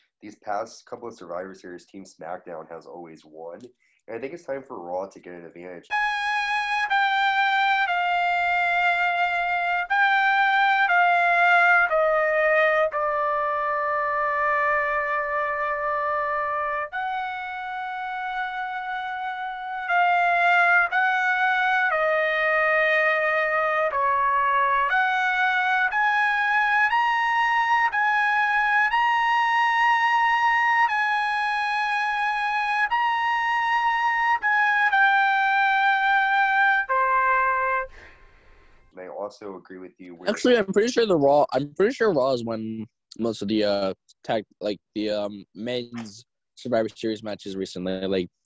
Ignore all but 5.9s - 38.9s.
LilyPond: \new Staff \with { instrumentName = "trumpet" } { \time 4/4 \tempo 4 = 60 gis''4 g''4 f''2 | g''4 f''4 dis''4 d''4~ | d''2. fis''4~ | fis''2 f''4 fis''4 |
dis''2 cis''4 fis''4 | gis''4 ais''4 gis''4 ais''4~ | ais''4 gis''2 ais''4~ | ais''8 gis''8 g''2 c''4 | }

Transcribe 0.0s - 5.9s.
these past couple of Survivor Series, Team SmackDown has always won. And I think it's time for Raw to get an advantage.